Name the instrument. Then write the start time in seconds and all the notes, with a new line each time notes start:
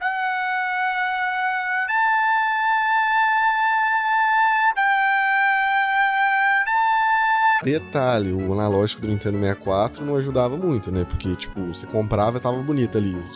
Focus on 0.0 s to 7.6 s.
trumpet
0.00 F#5
1.88 A5
4.75 G5
6.66 A5